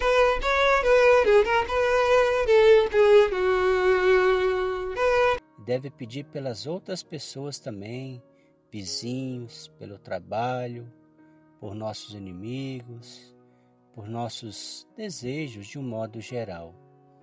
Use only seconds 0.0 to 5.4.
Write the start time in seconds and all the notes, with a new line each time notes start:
0.00 B4
0.42 C#5
0.83 B4
1.25 G#4
1.44 A#4
1.68 B4
2.45 A4
2.92 G#4
3.31 F#4
4.95 B4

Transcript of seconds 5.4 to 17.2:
deve pedir pelas outras pessoas também, vizinhos, pelo trabalho, por nossos inimigos, por nossos desejos de um modo geral.